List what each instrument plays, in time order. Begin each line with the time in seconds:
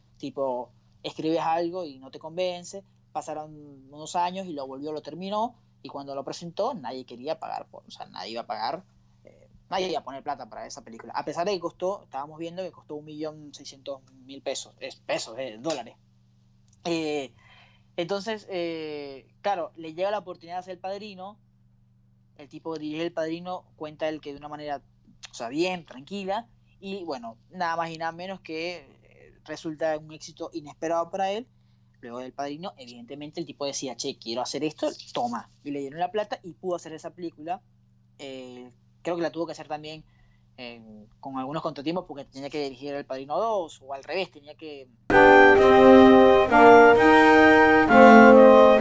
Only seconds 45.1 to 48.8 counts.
45.10 double bass B3, saxophone D4, horn G4, clarinet G5
45.56 double bass C4, saxophone C4, clarinet D#5
46.48 double bass A#3, saxophone D4, horn A#4, clarinet F5
46.95 double bass D#4, saxophone D#4, clarinet G5
47.87 double bass A3, saxophone C4, horn C5, clarinet F5
48.33 clarinet D#5